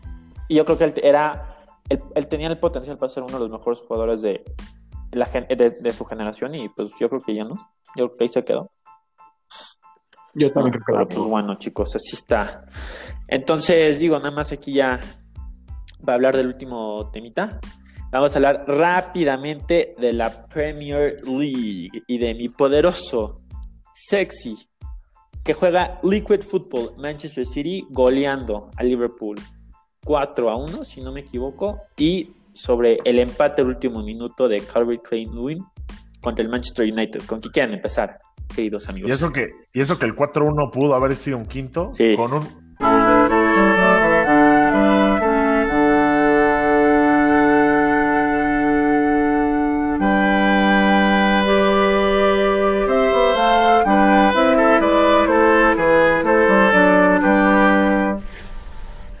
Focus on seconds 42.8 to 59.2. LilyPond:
<<
  \new Staff \with { instrumentName = "flute" } { \time 4/4 \tempo 4 = 125 a'8 b'8 cis''4 d''8 e''8 fis''4 | e''2 fis''2~ | fis''1~ | fis''2. g''4~ |
g''2 d''2~ | d''4 e''4 f''4 g''4 | e''4 d''4 c''4 b'4 | c''4 d''4 b'2 | }
  \new Staff \with { instrumentName = "oboe" } { \time 4/4 e'4 a'2. | b'4 a'2.~ | a'1~ | a'2. b'4~ |
b'1~ | b'4 c''2 b'4~ | b'8 a'8 b'4 a'4 gis'4 | a'2 g'2 | }
  \new Staff \with { instrumentName = "clarinet" } { \time 4/4 cis'8 d'8 e'4 a4 d'4~ | d'4 cis'4 d'2~ | d'1~ | d'1~ |
d'2 g'2~ | g'2 a'4 d'4 | e'1~ | e'4 d'2. | }
  \new Staff \with { instrumentName = "bassoon" } { \time 4/4 a,4 a8 g8 fis8 e8 d4 | g4 a4 d2~ | d1~ | d2. g4~ |
g1~ | g4 c'8 b8 a4 g4 | c'4 gis4 a4 e4 | a8 g8 fis4 g2 | }
>>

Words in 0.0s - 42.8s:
Y yo creo que él era, él, tenía el potencial para ser uno de los mejores jugadores de, de su generación y pues yo creo que ya no. Yo creo que ahí se quedó. Yo también creo que Pues bueno, chicos, así está. Entonces, digo, nada más aquí ya va a hablar del último temita. Vamos a hablar rápidamente de la Premier League y de mi poderoso, sexy, que juega Liquid Football Manchester City goleando a Liverpool 4 a 1, si no me equivoco, y sobre el empate del último minuto de Calvert Klein Lewin contra el Manchester United. ¿Con quién quieren empezar? Queridos amigos. Y eso que, y eso que el 4-1 pudo haber sido un quinto, con un